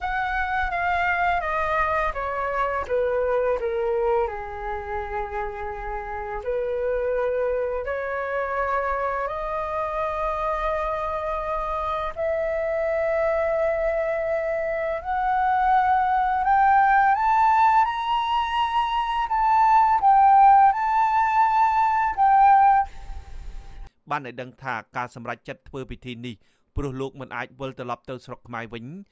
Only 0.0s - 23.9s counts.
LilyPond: \new Staff \with { instrumentName = "flute" } { \time 4/4 \tempo 4 = 84 fis''4 f''4 dis''4 cis''4 | b'4 ais'4 gis'2~ | gis'4 b'2 cis''4~ | cis''4 dis''2.~ |
dis''4 e''2.~ | e''4 fis''2 g''4 | a''4 ais''2 a''4 | g''4 a''2 g''4 | }